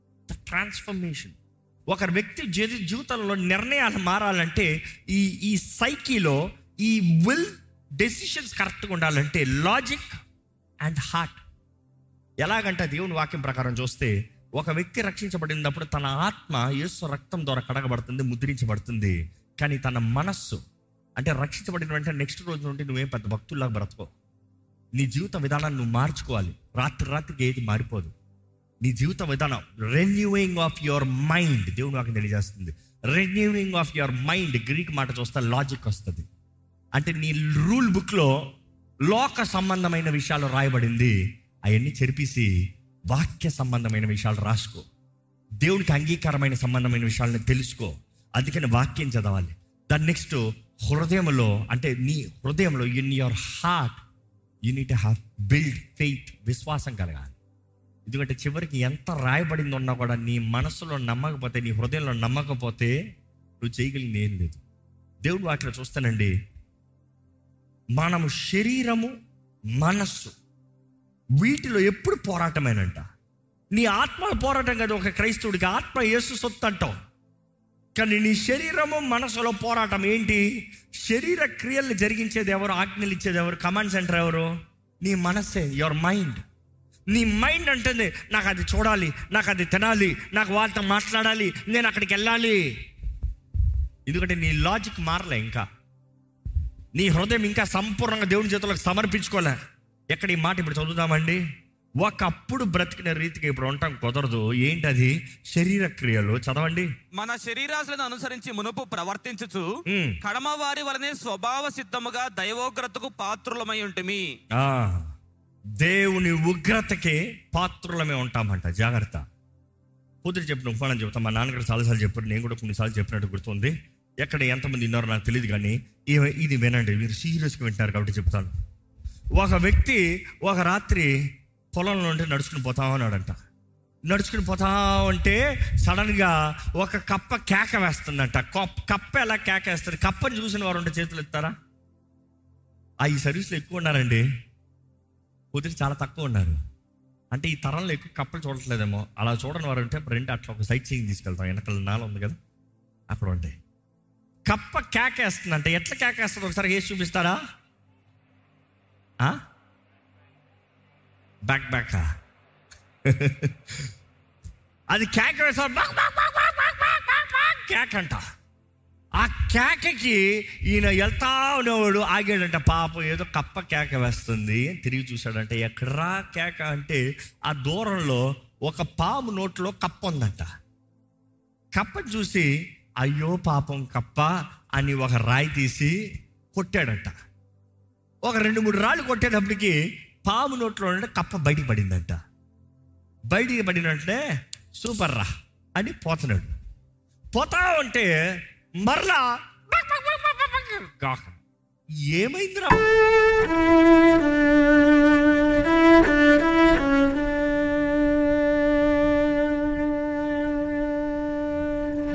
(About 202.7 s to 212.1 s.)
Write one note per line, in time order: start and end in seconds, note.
202.70 203.44 A4
203.45 204.19 E4
204.19 205.64 D4
205.64 206.01 E4
206.06 206.40 D4
206.40 206.77 E4
206.77 207.14 C#4
207.14 212.14 D4